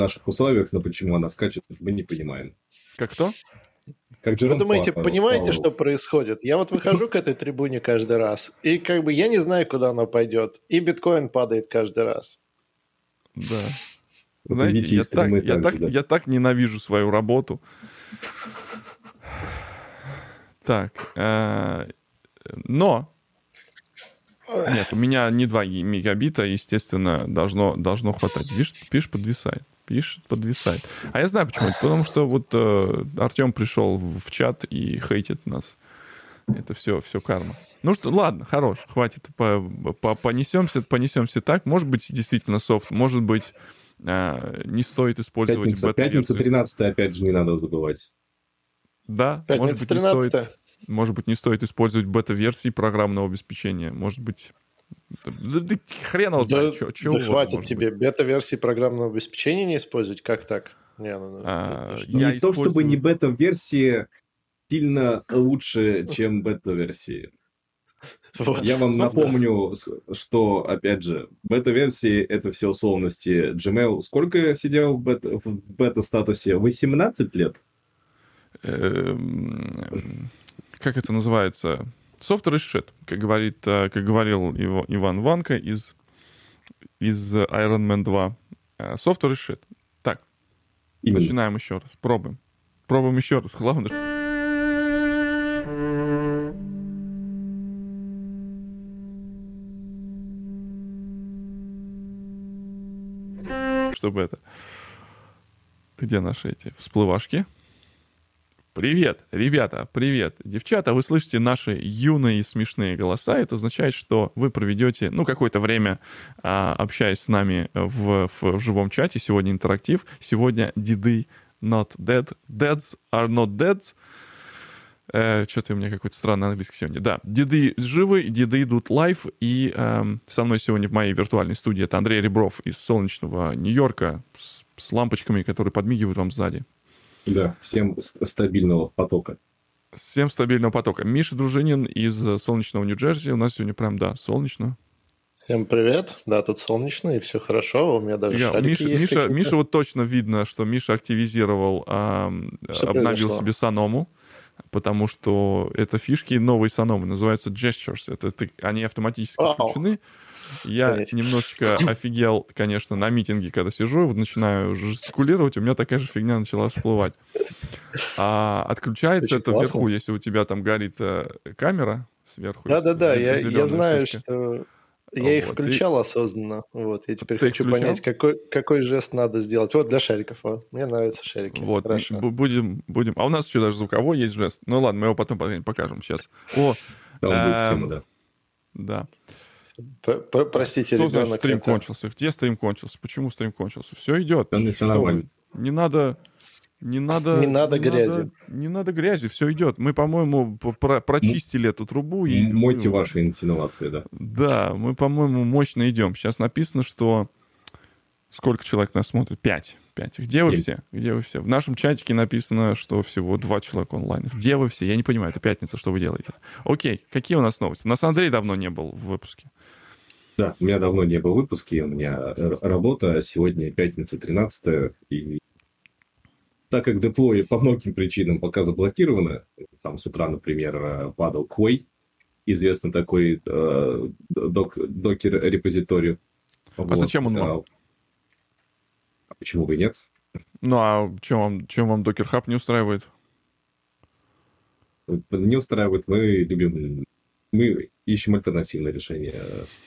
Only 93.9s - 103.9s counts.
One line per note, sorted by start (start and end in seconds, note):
93.90 95.64 D4
95.64 96.50 D3
96.50 103.46 G3
103.49 103.93 C4